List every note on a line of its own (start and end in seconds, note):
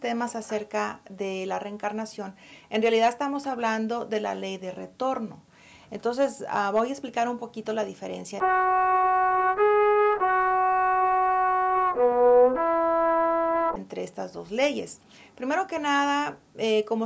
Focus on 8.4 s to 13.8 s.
8.40 9.57 F#4
9.57 10.16 G#4
10.19 11.95 F#4
11.95 12.54 B3
12.54 13.73 E4